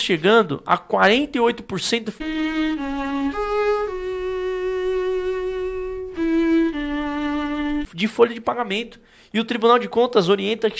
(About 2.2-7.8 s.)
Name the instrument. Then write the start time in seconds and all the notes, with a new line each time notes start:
viola
2.20 D#4
2.77 C#4
3.32 G#4
3.87 F#4
6.16 E4
6.72 D4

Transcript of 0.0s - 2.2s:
chegando a 48%